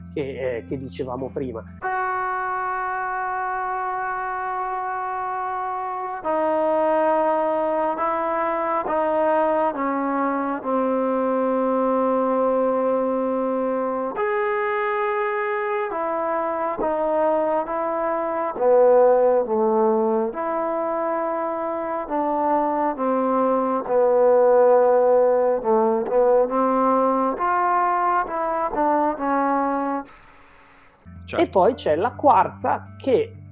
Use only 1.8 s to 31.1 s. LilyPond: \new Staff \with { instrumentName = "trombone" } { \time 4/4 \tempo 4 = 68 fis'1~ | fis'4 dis'2 e'4 | dis'4 cis'4 c'2~ | c'2 gis'2 |
e'4 dis'4 e'4 b4 | a4 e'2 d'4 | c'4 b2 a8 b8 | c'4 f'4 e'8 d'8 cis'4 | }